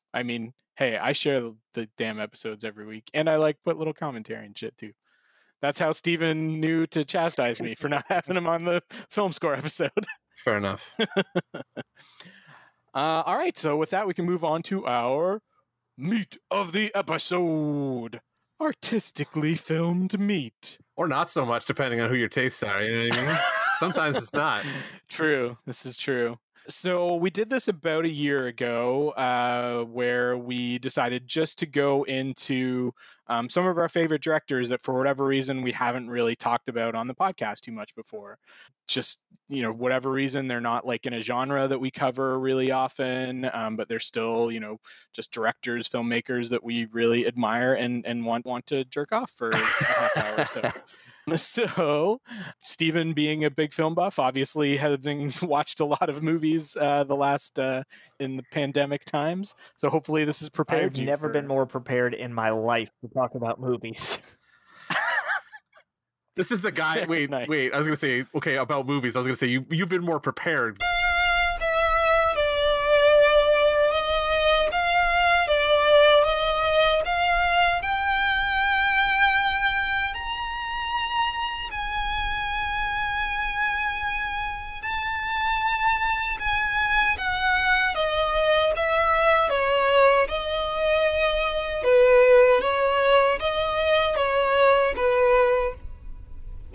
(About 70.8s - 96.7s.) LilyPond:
\new Staff \with { instrumentName = "violin" } { \time 4/4 \tempo 4 = 77 f''4 e''4 d''2 | dis''4 f''4 d''4 dis''4 | f''4 g''2. | ais''2 gis''2~ |
gis''2 a''2 | gis''4 fis''4 dis''4 e''4 | cis''4 dis''2 b'4 | cis''4 dis''4 cis''4 b'4 | }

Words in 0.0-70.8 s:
I mean, hey, I share the damn episodes every week, and I like put little commentary and shit too. That's how Steven knew to chastise me for not having him on the film score episode. Fair enough. uh, all right. So with that, we can move on to our meat of the episode. Artistically filmed meat. Or not so much, depending on who your tastes are. You know what I mean? Sometimes it's not. True. This is true. So we did this about a year ago, uh, where we decided just to go into um, some of our favorite directors that, for whatever reason, we haven't really talked about on the podcast too much before. Just you know, whatever reason, they're not like in a genre that we cover really often, um, but they're still you know just directors, filmmakers that we really admire and and want want to jerk off for a half hour. Or so. So, Stephen, being a big film buff, obviously having watched a lot of movies uh, the last uh, in the pandemic times. So, hopefully, this is prepared. I've never for... been more prepared in my life to talk about movies. This is the guy. Wait, nice. wait. I was going to say okay about movies. I was going to say you you've been more prepared.